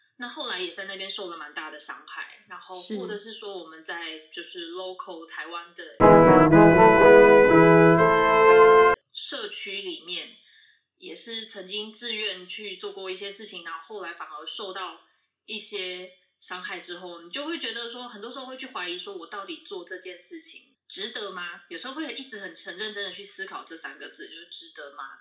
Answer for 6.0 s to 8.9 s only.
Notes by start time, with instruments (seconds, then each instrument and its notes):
6.00 tuba E3, trombone G#3, horn B3, trumpet E4
6.24 tuba D#3, trombone F#3
6.49 tuba E3, trombone G#3, horn E4, trumpet B4
6.72 tuba F#3, trombone A3
6.99 tuba G#3, trombone B3
7.48 tuba E3, trombone E4, horn G#4
7.97 tuba A3, horn A4, trumpet C5
8.47 trombone F4